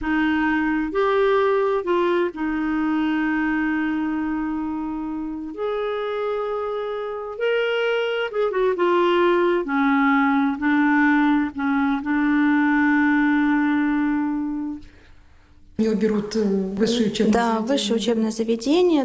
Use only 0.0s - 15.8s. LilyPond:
\new Staff \with { instrumentName = "clarinet" } { \time 4/4 \tempo 4 = 130 dis'2 g'2 | f'4 dis'2.~ | dis'1 | gis'1 |
ais'2 gis'8 fis'8 f'4~ | f'4 cis'2 d'4~ | d'4 cis'4 d'2~ | d'1 | }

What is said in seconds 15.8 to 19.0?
нее берут э, высшее учебное да, заведение. высшее учебное заведение.